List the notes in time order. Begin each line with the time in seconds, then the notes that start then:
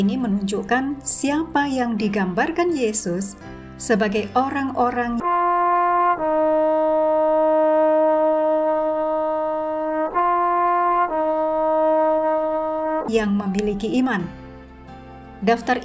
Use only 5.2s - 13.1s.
5.20 F4
6.17 D#4
10.14 F4
11.08 D#4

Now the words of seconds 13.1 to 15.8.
yang memiliki iman. Daftar